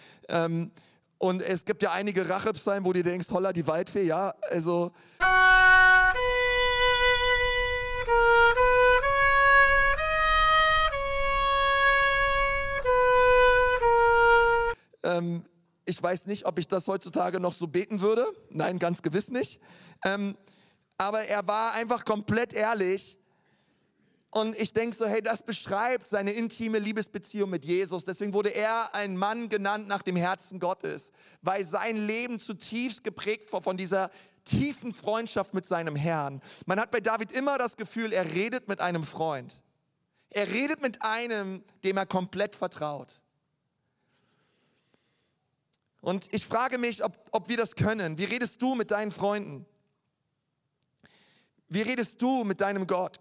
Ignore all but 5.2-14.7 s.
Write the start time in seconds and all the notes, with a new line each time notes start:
5.20 F#4
6.14 B4
8.07 A#4
8.55 B4
9.01 C#5
9.96 D#5
10.91 C#5
12.84 B4
13.81 A#4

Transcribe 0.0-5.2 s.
Ähm, und es gibt ja einige Rachepsalmen, wo du denkst, holla die Waldfee, ja, also